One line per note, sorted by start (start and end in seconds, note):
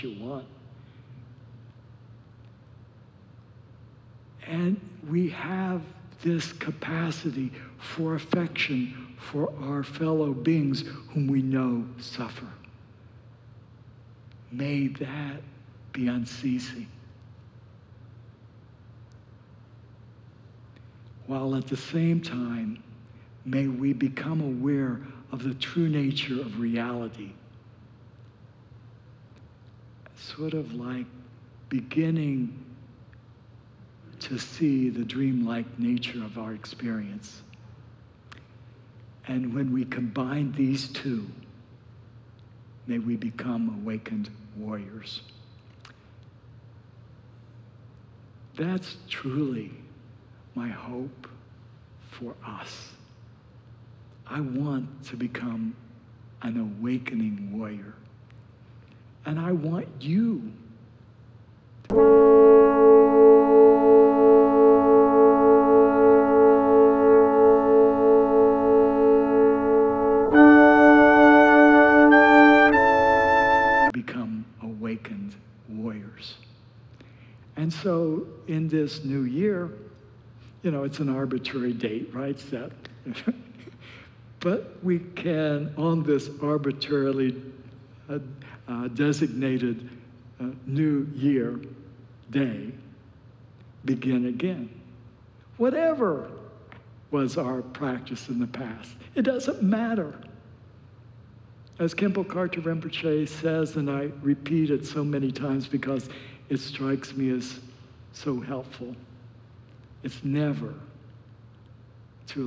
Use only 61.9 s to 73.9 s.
61.90 70.30 A3
61.90 70.30 C#4
61.90 73.90 A4
61.90 70.30 E5
70.30 72.70 D4
70.30 72.73 D4
70.30 72.10 F#5
72.10 72.70 G5
72.70 73.90 C#4
72.70 73.90 E4
72.70 73.90 A5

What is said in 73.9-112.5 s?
become awakened warriors. And so in this new year, you know, it's an arbitrary date, right? Set. but we can, on this arbitrarily uh, uh, designated uh, new year, day begin again. Whatever was our practice in the past, it doesn't matter. As Khenpo Karthar Rinpoche says, and I repeat it so many times because it strikes me as so helpful. It's never too